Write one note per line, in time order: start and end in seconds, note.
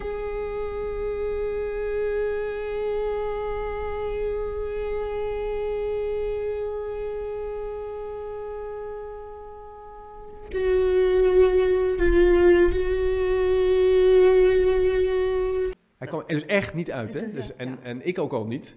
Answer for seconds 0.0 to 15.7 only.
0.00 10.49 G#4
10.52 11.99 F#4
11.99 12.72 F4
12.72 15.72 F#4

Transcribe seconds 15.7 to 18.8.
Hij kwam er dus echt niet uit. Hè? Dus, en, ja. en ik ook al niet.